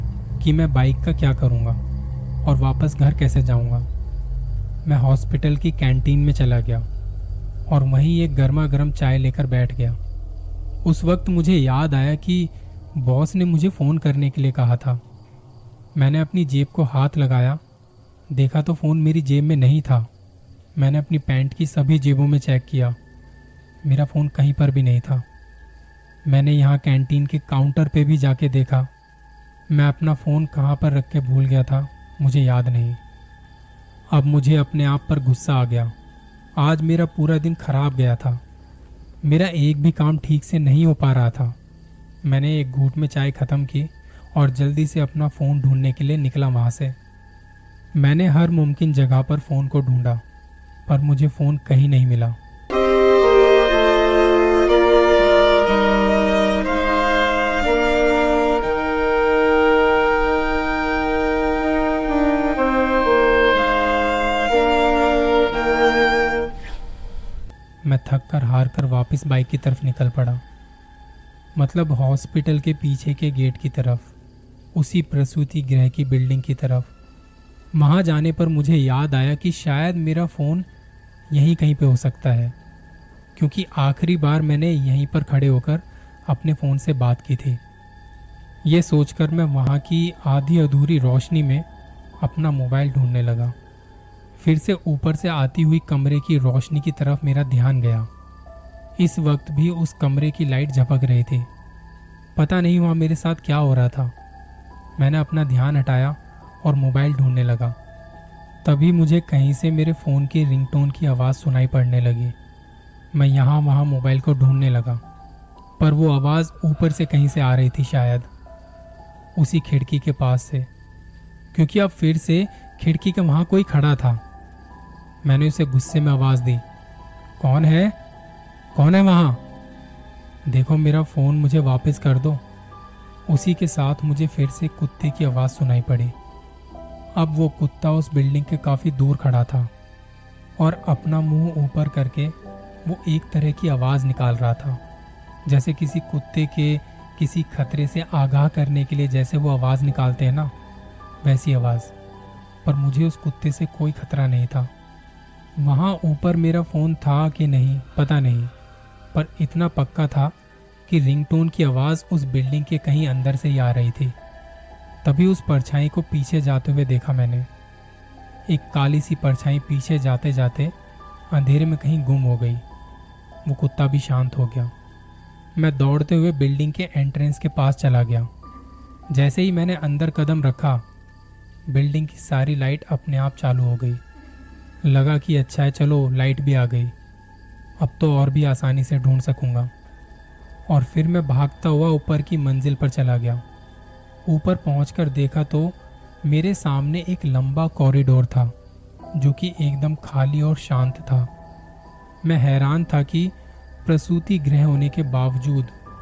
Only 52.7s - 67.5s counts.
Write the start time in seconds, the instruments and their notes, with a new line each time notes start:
52.70 bassoon C4, viola G4, oboe C5, violin D#5
53.21 bassoon A#3
53.68 bassoon A3, viola F4
54.67 bassoon A#3, oboe A#4, violin D5
55.18 bassoon G#3
55.65 bassoon G3, viola D#4, violin D#5
56.64 bassoon G#3, oboe C5, violin F5
57.62 bassoon A#3, viola D4, oboe A#4
58.61 bassoon D#3, viola D#4, violin G5
61.57 bassoon D#4
62.07 bassoon D4
62.56 bassoon C4, oboe C5
63.04 bassoon A#3
63.53 bassoon G#3, violin F5
64.49 bassoon A#3, viola D4, oboe A#4
65.51 bassoon D#3, viola A#3, violin G5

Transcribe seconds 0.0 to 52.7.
कि मैं बाइक का क्या करूँगा और वापस घर कैसे जाऊँगा। मैं हॉस्पिटल की कैंटीन में चला गया और वहीं एक गर्मा गर्म चाय लेकर बैठ गया। उस वक्त मुझे याद आया कि बॉस ने मुझे फ़ोन करने के लिए कहा था। मैंने अपनी जेब को हाथ लगाया। देखा तो फ़ोन मेरी जेब में नहीं था। मैंने अपनी पैंट की सभी जेबों में चेक किया। मेरा फ़ोन कहीं पर भी नहीं था। मैंने यहाँ कैंटीन के काउंटर पे भी जाके देखा। मैं अपना फ़ोन कहाँ पर रख के भूल गया था, मुझे याद नहीं। अब मुझे अपने आप पर गुस्सा आ गया। आज मेरा पूरा दिन खराब गया था। मेरा एक भी काम ठीक से नहीं हो पा रहा था। मैंने एक घूट में चाय ख़त्म की और जल्दी से अपना फ़ोन ढूँढने के लिए निकला वहाँ से। मैंने हर मुमकिन जगह पर फ़ोन को ढूंढा, पर मुझे फ़ोन कहीं नहीं मिला।